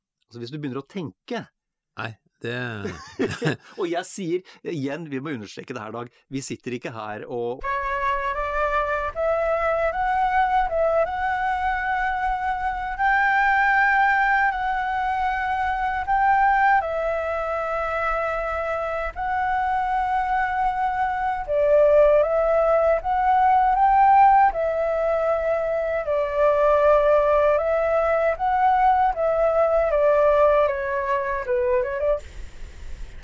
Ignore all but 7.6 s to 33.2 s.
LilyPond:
\new Staff \with { instrumentName = "flute" } { \time 4/4 \tempo 4 = 78 cis''4 d''4 e''4 fis''4 | e''8 fis''2~ fis''8 g''4~ | g''4 fis''2 g''4 | e''2. fis''4~ |
fis''2 d''4 e''4 | fis''4 g''4 e''2 | d''2 e''4 fis''4 | e''4 d''4 cis''4 b'8 cis''16 d''16 | }